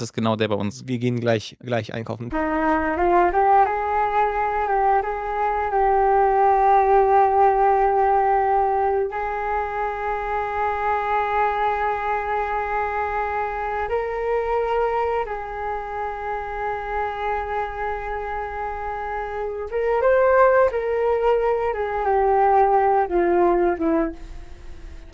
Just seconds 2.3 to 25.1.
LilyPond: \new Staff \with { instrumentName = "flute" } { \time 4/4 \tempo 4 = 88 dis'4 f'8 g'8 gis'4. g'8 | gis'4 g'2.~ | g'2 gis'2~ | gis'1~ |
gis'4 ais'2 gis'4~ | gis'1~ | gis'4. ais'8 c''4 ais'4~ | ais'8 gis'8 g'4. f'4 e'8 | }